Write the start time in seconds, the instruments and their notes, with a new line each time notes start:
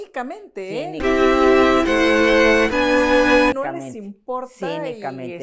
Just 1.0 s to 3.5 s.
1.00 cello C4, viola E4, violin G4 E5
1.84 cello A3, violin C5 F#5
2.70 cello B3, viola D4, violin B4 G#5